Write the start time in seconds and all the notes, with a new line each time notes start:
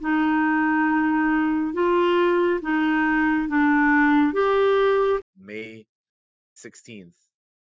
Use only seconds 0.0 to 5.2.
0.00 D#4
1.73 F4
2.61 D#4
3.48 D4
4.33 G4